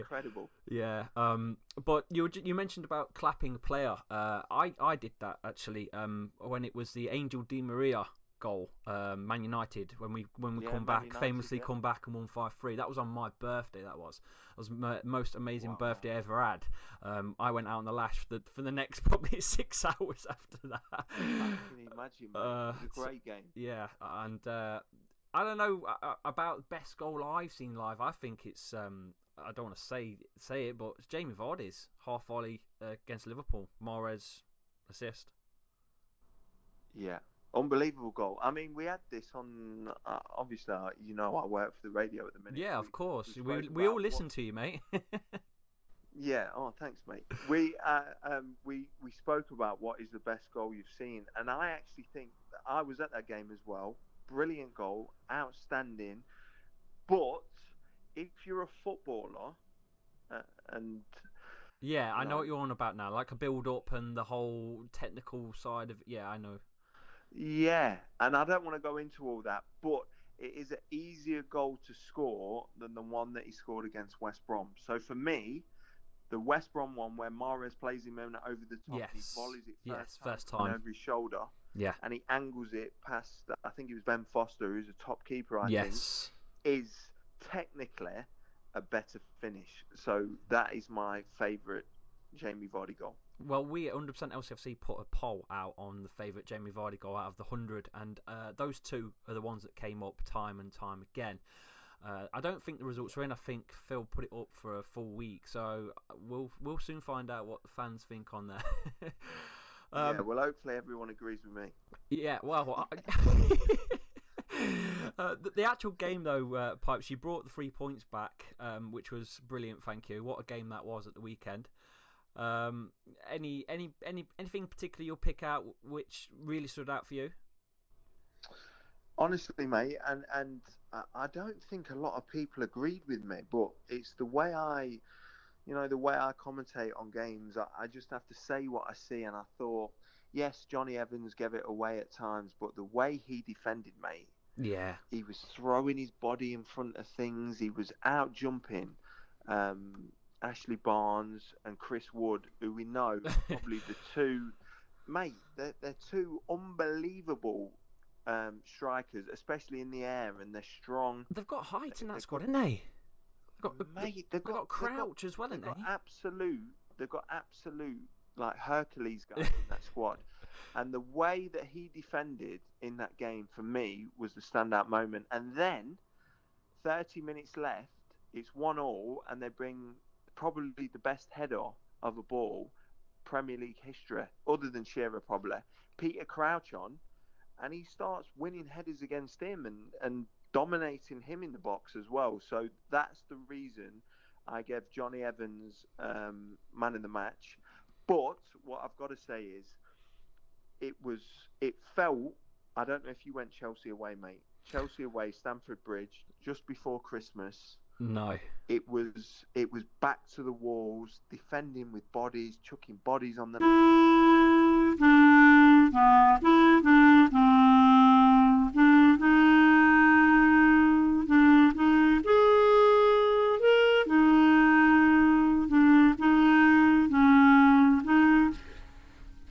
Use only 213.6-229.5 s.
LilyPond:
\new Staff \with { instrumentName = "clarinet" } { \time 4/4 \tempo 4 = 129 e'2. d'4~ | d'4 b4 e'4 d'4 | c'2. d'4 | dis'1~ |
dis'8 d'4 dis'4 gis'4.~ | gis'4. ais'4 dis'4.~ | dis'2 d'4 dis'4~ | dis'4 cis'2 dis'4 | }